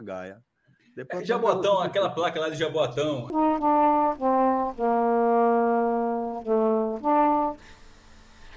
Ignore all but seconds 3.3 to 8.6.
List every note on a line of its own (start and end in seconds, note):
3.30 3.58 D#4
3.58 4.14 D4
4.16 4.73 C4
4.74 6.42 A#3
6.42 6.99 A3
7.00 7.56 D4